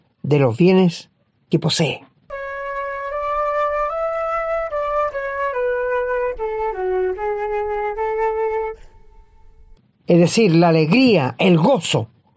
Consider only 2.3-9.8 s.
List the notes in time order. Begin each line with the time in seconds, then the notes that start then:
2.30 C#5
3.11 D5
3.89 E5
4.70 D5
5.12 C#5
5.53 B4
6.38 A4
6.72 F#4
7.16 G#4
7.95 A4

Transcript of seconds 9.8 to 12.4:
Es decir, la alegría, el gozo,